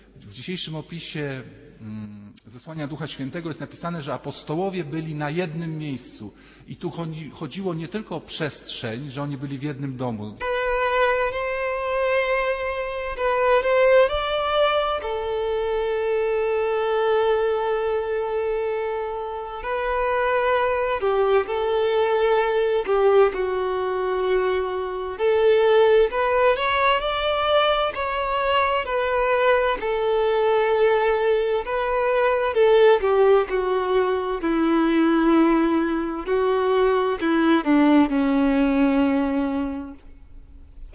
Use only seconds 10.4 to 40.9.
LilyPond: \new Staff \with { instrumentName = "violin" } { \time 4/4 \tempo 4 = 65 b'4 c''2 b'8 c''8 | d''4 a'2.~ | a'2 b'4. g'8 | a'4. g'8 fis'2 |
a'4 b'8 cis''8 d''4 cis''4 | b'4 a'2 b'4 | a'8 g'8 fis'4 e'2 | fis'4 e'8 d'8 cis'2 | }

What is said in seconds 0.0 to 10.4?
W dzisiejszym opisie mm, zesłania Ducha Świętego jest napisane, że apostołowie byli na jednym miejscu. I tu chodzi, chodziło nie tylko o przestrzeń, że oni byli w jednym domu, w